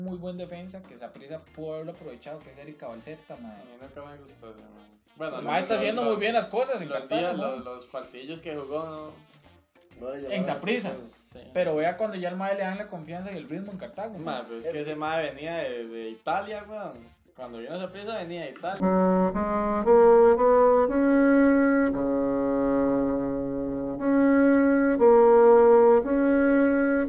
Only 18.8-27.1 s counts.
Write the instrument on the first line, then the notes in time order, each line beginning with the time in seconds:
bassoon
18.80 F#3
19.33 G#3
19.84 A#3
20.36 B3
20.87 C#4
21.93 C#3
23.98 C#4
24.98 A#3
26.03 C#4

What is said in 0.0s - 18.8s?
muy buen defensa que esa prisa pudo haberlo aprovechado, que es Eric Cabalceta, A mae. mí nunca me gustó ese, man. Bueno, El mae está haciendo muy bien las cosas en Los, Cartago, días, ¿no? los, los partidos que jugó, no. En atención. Sí. Pero vea cuando ya el mae le dan la confianza y el ritmo en Cartago. mae. Ma, pero es que ese mae venía de, de Italia, weón. Cuando vino esa prisa venía de Italia.